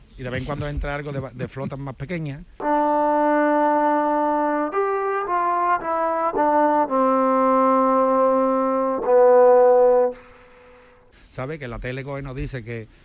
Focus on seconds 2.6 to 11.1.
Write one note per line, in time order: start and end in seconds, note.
2.60 4.72 D4
4.72 5.25 G4
5.26 5.80 F4
5.80 6.34 E4
6.36 6.88 D4
6.88 9.02 C4
9.04 10.11 B3